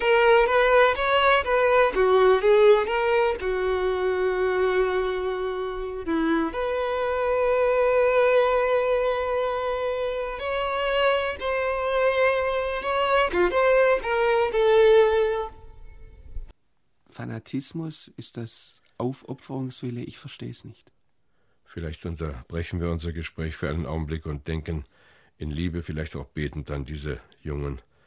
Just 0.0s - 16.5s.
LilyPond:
\new Staff \with { instrumentName = "violin" } { \time 4/4 \tempo 4 = 124 ais'4 b'4 cis''4 b'4 | fis'4 gis'4 ais'4 fis'4~ | fis'1~ | fis'8 e'4 b'2~ b'8~ |
b'1~ | b'4. cis''2 c''8~ | c''2~ c''8 cis''4 f'8 | c''4 ais'4 a'2 | }